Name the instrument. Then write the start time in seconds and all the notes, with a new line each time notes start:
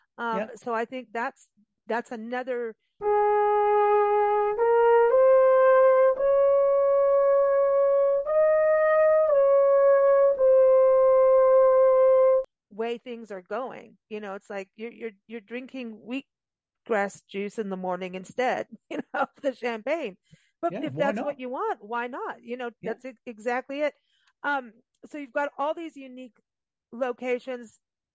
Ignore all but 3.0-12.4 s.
horn
3.00 G#4
4.57 A#4
5.10 C5
6.16 C#5
8.25 D#5
9.29 C#5
10.37 C5